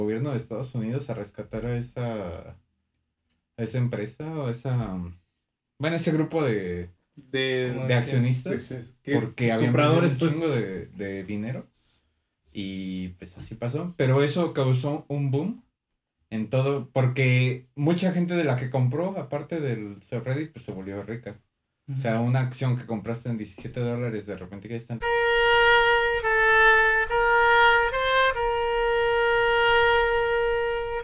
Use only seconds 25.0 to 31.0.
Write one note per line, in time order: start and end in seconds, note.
25.02 26.23 A#4
26.23 27.06 A4
27.09 27.92 A#4
27.92 28.33 C5
28.34 31.03 A#4